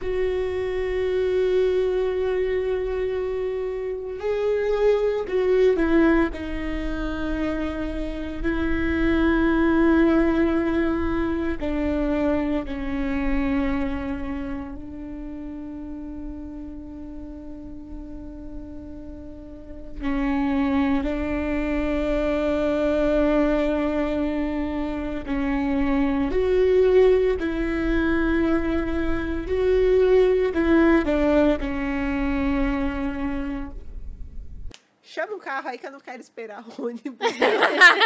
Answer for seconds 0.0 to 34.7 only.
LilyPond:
\new Staff \with { instrumentName = "viola" } { \time 4/4 \tempo 4 = 57 fis'1 | gis'4 fis'8 e'8 dis'2 | e'2. d'4 | cis'2 d'2~ |
d'2. cis'4 | d'1 | cis'4 fis'4 e'2 | fis'4 e'8 d'8 cis'2 | }